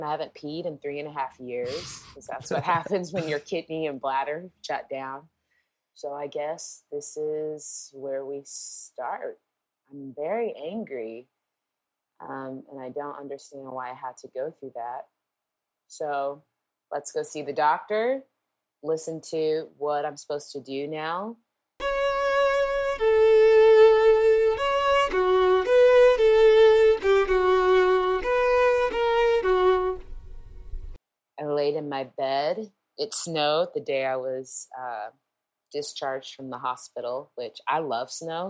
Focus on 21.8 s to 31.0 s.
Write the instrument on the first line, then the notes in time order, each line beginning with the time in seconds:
violin
21.80 C#5
22.98 A4
24.57 C#5
25.12 F#4
25.65 B4
26.17 A4
27.02 G4
27.28 F#4
28.23 B4
28.92 A#4
29.43 F#4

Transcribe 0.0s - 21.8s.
I haven't peed in three and a half years because that's what happens when your kidney and bladder shut down. So I guess this is where we start. I'm very angry um, and I don't understand why I had to go through that. So let's go see the doctor, listen to what I'm supposed to do now.